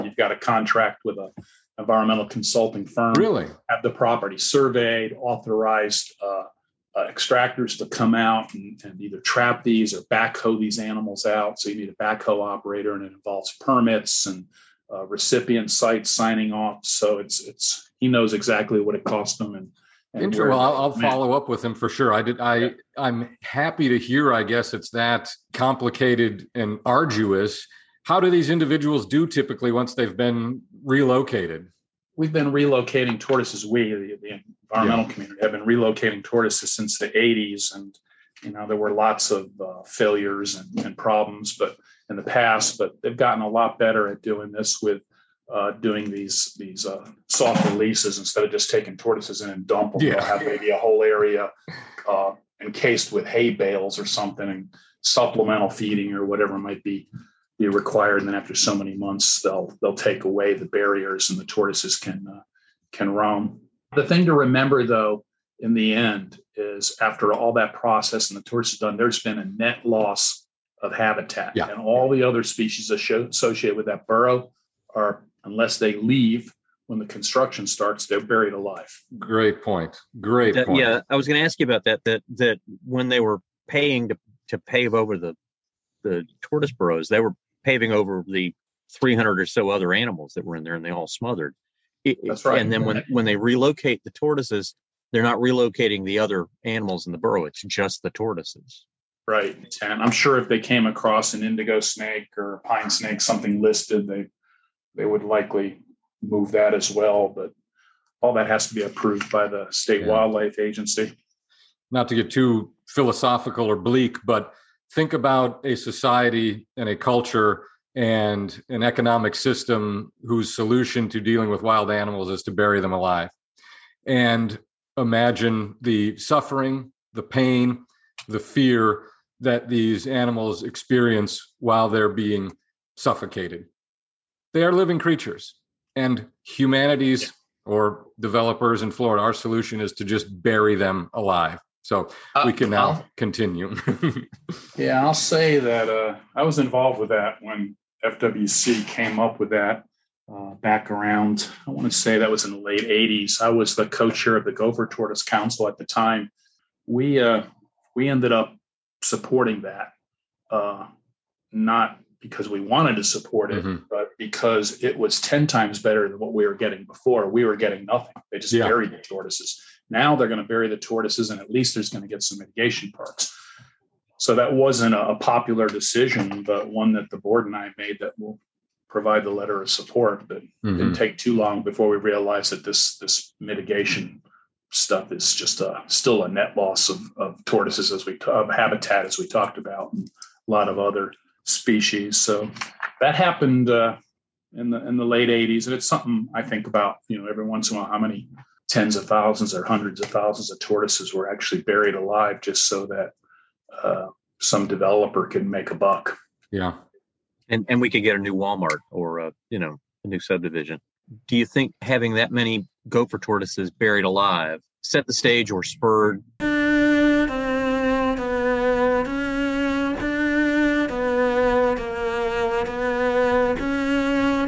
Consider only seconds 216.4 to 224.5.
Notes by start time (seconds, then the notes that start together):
216.40 D4
217.28 C4
218.17 B3
219.05 C#4
220.00 D4
220.89 B3
221.77 A#3
222.66 B3
223.59 C#4